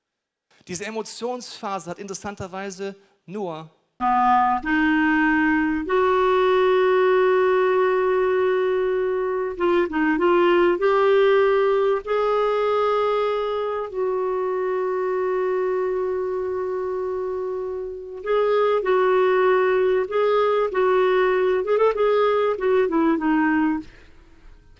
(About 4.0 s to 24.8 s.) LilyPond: \new Staff \with { instrumentName = "clarinet" } { \time 4/4 \tempo 4 = 97 b4 dis'2 fis'4~ | fis'1~ | fis'4 f'8 dis'8 f'4 g'4~ | g'4 gis'2. |
fis'1~ | fis'2. gis'4 | fis'2 gis'4 fis'4~ | fis'8 gis'16 a'16 gis'4 fis'8 e'8 dis'4 | }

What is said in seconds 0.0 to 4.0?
Diese Emotionsphase hat interessanterweise nur